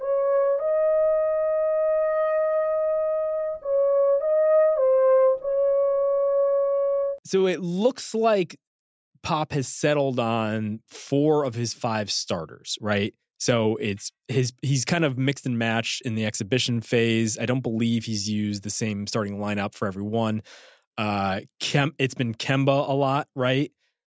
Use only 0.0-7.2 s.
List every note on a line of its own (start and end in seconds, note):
0.00 0.59 C#5
0.59 3.59 D#5
3.62 4.20 C#5
4.20 4.76 D#5
4.76 5.36 C5
5.41 7.18 C#5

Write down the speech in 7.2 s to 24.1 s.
So it looks like Pop has settled on four of his five starters, right? So it's his he's kind of mixed and matched in the exhibition phase. I don't believe he's used the same starting lineup for everyone. Uh Kem, it's been Kemba a lot, right?